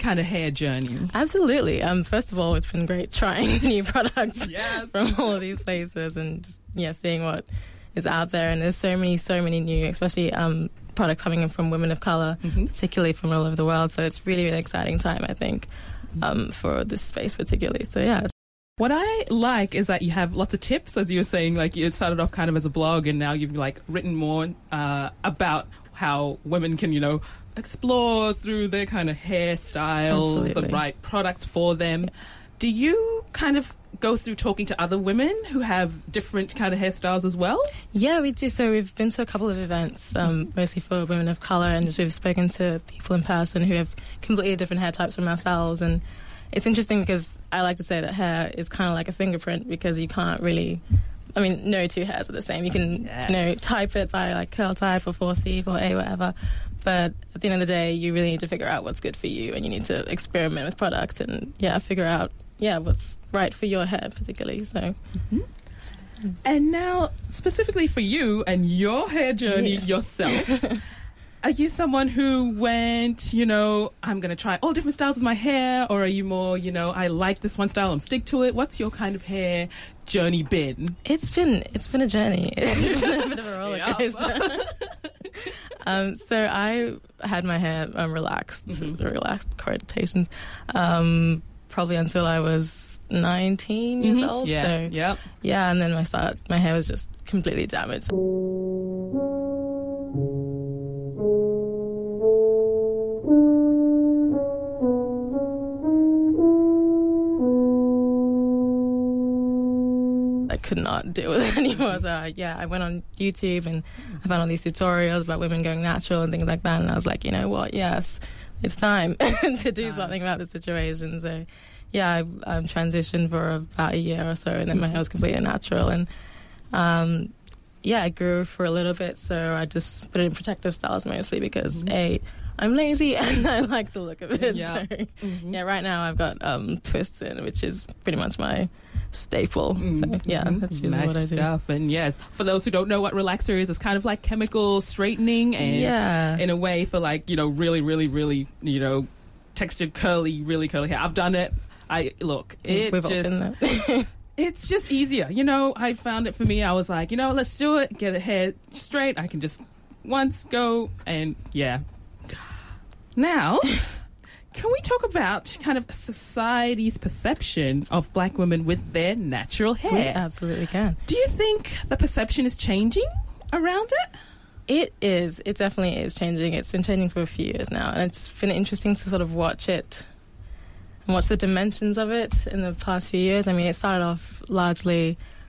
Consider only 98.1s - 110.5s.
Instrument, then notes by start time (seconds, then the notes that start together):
tuba
98.10 F#3
99.12 C#4
100.14 C#3
101.18 G#3
102.19 A3
103.26 D4
104.32 C#4
104.80 B3
105.31 C#4
105.82 D#4
106.38 E4
107.38 B3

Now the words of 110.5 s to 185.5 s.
I could not deal with it anymore. So I, yeah, I went on YouTube and I found all these tutorials about women going natural and things like that. And I was like, you know what? Yes, it's time to do time. something about the situation. So yeah, I um, transitioned for about a year or so, and then my hair was completely natural. And um, yeah, I grew for a little bit, so I just put it in protective styles mostly because a I'm lazy and I like the look of it. Yeah. So yeah, right now I've got um, twists in, which is pretty much my staple. So mm-hmm. yeah, that's usually nice what I do. stuff. And yes, for those who don't know what relaxer is, it's kind of like chemical straightening and Yeah. in a way for like, you know, really, really, really, you know, textured, curly, really curly hair. I've done it. I look. It We've just it's just easier. You know, I found it for me. I was like, you know, let's do it. Get the hair straight. I can just once go and yeah. Now, can we talk about kind of society's perception of black women with their natural we hair? absolutely can. Do you think the perception is changing around it? It is. It definitely is changing. It's been changing for a few years now, and it's been interesting to sort of watch it and watch the dimensions of it in the past few years. I mean, it started off largely,